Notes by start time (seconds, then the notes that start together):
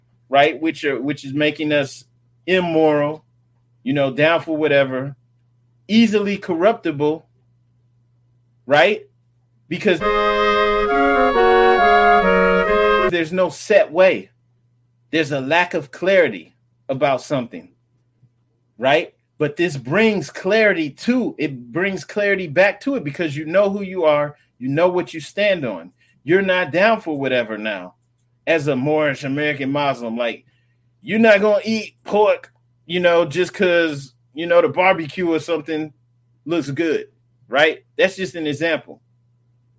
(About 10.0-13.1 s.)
10.00 G#3 G#4 C5 D#5
10.86 C#4 C#5 F5
11.13 C4
11.32 A#3 F#4 F#5
11.77 G#3 G#4 F5
12.21 F#3 A#4 D#5
12.65 G#3 G#4 C5
12.99 F#4